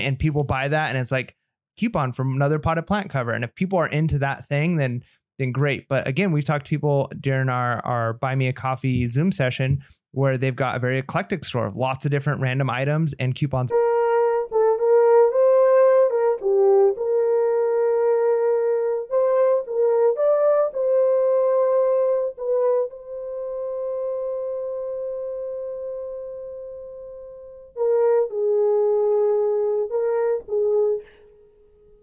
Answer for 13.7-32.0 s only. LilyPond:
\new Staff \with { instrumentName = "horn" } { \time 4/4 \tempo 4 = 111 ais'4. a'8 ais'4 c''4~ | c''8 ais'8 g'4 ais'2~ | ais'2 c''4 ais'4 | d''4 c''2. |
b'4 c''2.~ | c''1~ | c''2 ais'4 gis'4~ | gis'2 ais'4 gis'4 | }